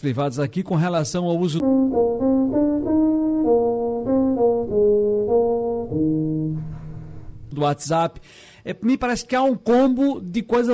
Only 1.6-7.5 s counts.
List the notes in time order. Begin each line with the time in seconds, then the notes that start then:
1.60 C4
1.93 A#3
2.19 C4
2.52 D4
2.85 D#4
3.44 A#3
4.05 C4
4.36 A#3
4.69 G#3
5.27 A#3
5.91 D#3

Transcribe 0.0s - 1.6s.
privadas aqui, com relação ao uso